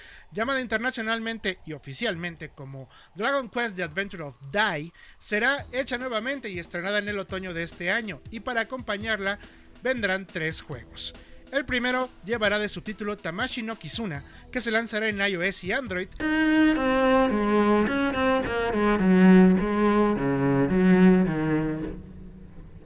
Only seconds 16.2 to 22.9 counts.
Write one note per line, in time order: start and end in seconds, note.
16.20 16.76 D#4
16.76 17.30 C4
17.30 17.86 G#3
17.87 18.13 C#4
18.13 18.42 C4
18.46 18.73 A#3
18.73 18.99 G#3
18.99 19.56 F#3
19.59 20.16 G#3
20.16 20.69 C#3
20.69 21.25 F#3
21.25 21.82 D#3